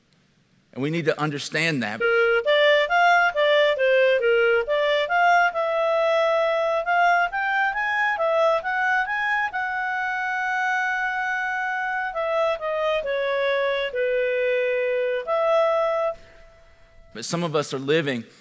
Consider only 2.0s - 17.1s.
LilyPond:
\new Staff \with { instrumentName = "clarinet" } { \time 4/4 \tempo 4 = 136 ais'4 d''4 f''4 d''4 | c''4 ais'4 d''4 f''4 | e''2. f''4 | g''4 gis''4 e''4 fis''4 |
gis''4 fis''2.~ | fis''2. e''4 | dis''4 cis''2 b'4~ | b'2 e''2 | }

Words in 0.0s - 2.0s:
And we need to understand that.